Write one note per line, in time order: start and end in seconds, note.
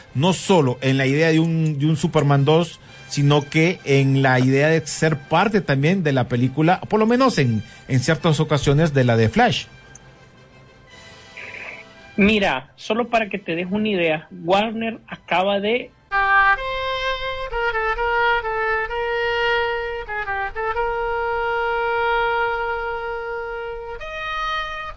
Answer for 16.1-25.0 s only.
16.11 16.57 G4
16.57 17.50 C5
17.51 17.72 A#4
17.72 17.95 A4
17.96 18.42 A#4
18.42 18.88 A4
18.88 20.05 A#4
20.07 20.26 G#4
20.26 20.49 G4
20.55 20.74 A4
20.74 23.99 A#4
23.99 24.92 D#5